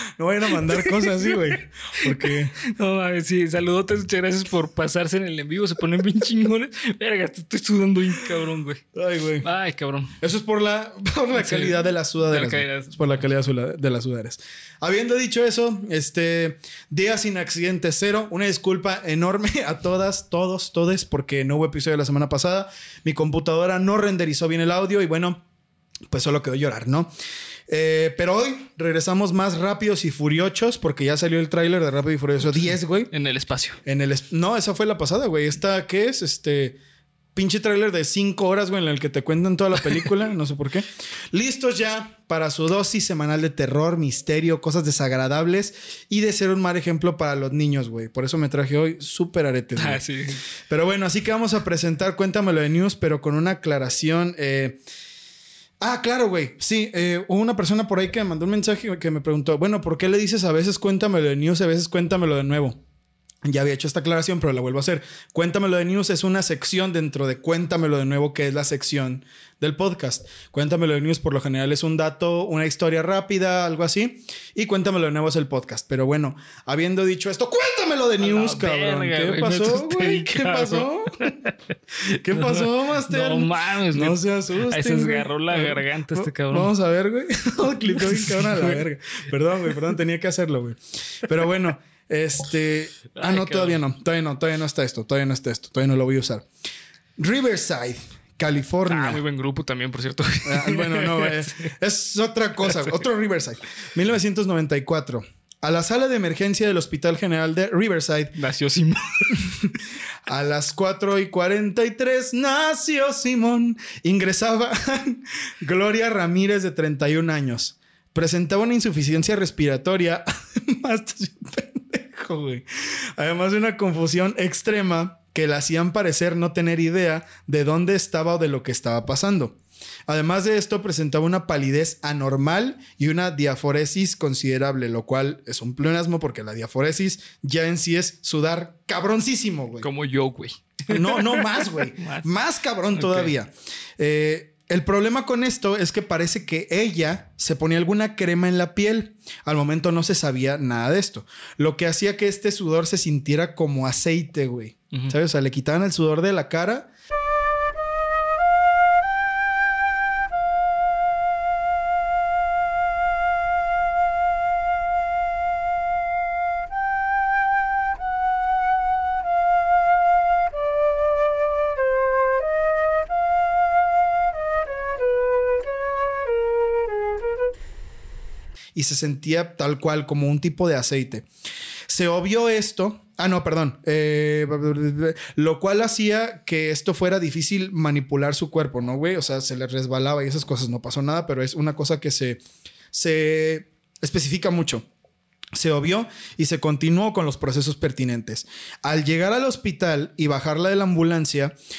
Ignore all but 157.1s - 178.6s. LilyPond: \new Staff \with { instrumentName = "flute" } { \time 4/4 \tempo 4 = 94 d''4 dis''4 f''4 g''4~ | g''4 f''2.~ | f''1~ | f''2. g''4~ |
g''4 fis''2 f''4~ | f''4 d''2 c''4 | dis''4 f''2 dis''8 cis''8 | b'4 cis''4 ais'4 gis'8 ais'16 b'16 | }